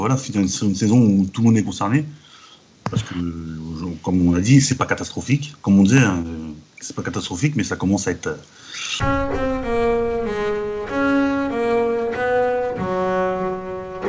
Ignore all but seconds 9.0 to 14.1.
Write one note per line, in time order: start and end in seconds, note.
9.00 9.30 C#4
9.34 9.63 C4
9.63 10.25 A#3
10.25 10.88 G#3
10.89 11.50 C#4
11.50 12.13 A#3
12.14 12.77 B3
12.78 14.04 F#3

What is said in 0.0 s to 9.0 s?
Voilà, c'est une, saison où tout le monde est concerné. Parce que, comme on a dit, c'est pas catastrophique. Comme on disait, hein, c'est pas catastrophique, mais ça commence à être,